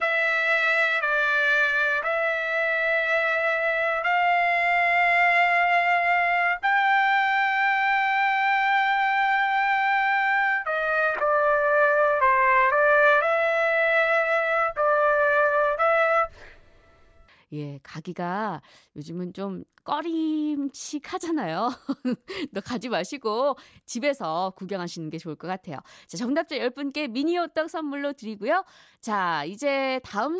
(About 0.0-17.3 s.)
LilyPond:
\new Staff \with { instrumentName = "trumpet" } { \time 4/4 \tempo 4 = 118 e''2 d''2 | e''1 | f''1~ | f''4 g''2.~ |
g''1~ | g''4 dis''4 d''2 | c''4 d''4 e''2~ | e''4 d''2 e''4 | }